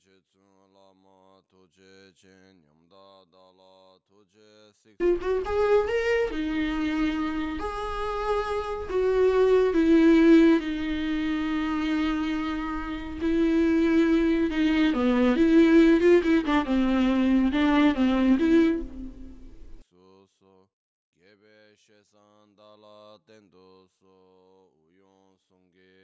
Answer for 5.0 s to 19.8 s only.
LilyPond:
\new Staff \with { instrumentName = "viola" } { \time 4/4 \tempo 4 = 139 f'8 fis'8 gis'4 ais'4 dis'4~ | dis'2 gis'2~ | gis'4 fis'2 e'4~ | e'4 dis'2.~ |
dis'2. e'4~ | e'2 dis'4 b4 | e'4. f'8 e'8 d'8 c'4~ | c'4 d'4 c'4 e'4 | }